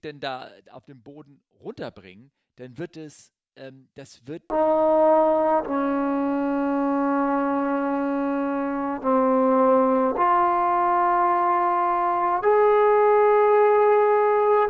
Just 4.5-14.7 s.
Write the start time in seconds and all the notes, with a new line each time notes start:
4.50 D#4
5.64 C#4
9.01 C4
10.17 F4
12.42 G#4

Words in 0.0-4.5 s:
denn da auf dem Boden runterbringen, dann wird es, ähm, das wird